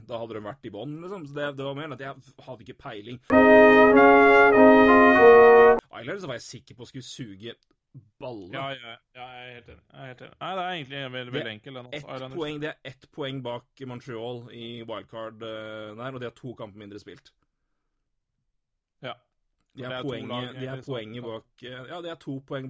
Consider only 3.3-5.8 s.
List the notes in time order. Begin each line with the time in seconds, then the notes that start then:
3.30 C4 D#4 G#4 D#5
3.90 C#4 F5
4.51 C4 D#4 D#5
4.87 F4
5.14 A#3 F#4 A#4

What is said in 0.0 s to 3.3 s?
Da hadde de vært i bånn, liksom. Så det, det var mer enn at jeg hadde ikke peiling.